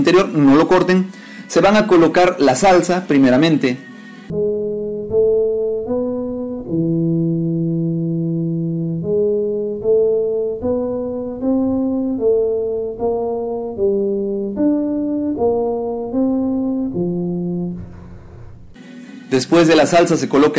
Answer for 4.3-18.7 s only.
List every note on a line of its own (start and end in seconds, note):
4.30 5.09 G#3
5.09 5.86 A3
5.86 6.65 B3
6.69 9.02 E3
9.02 9.81 G#3
9.81 10.60 A3
10.61 11.40 B3
11.41 12.18 C4
12.18 12.97 A3
12.98 13.76 A#3
13.76 14.55 G3
14.56 15.35 D4
15.37 16.12 A#3
16.12 16.91 C4
16.94 17.73 F3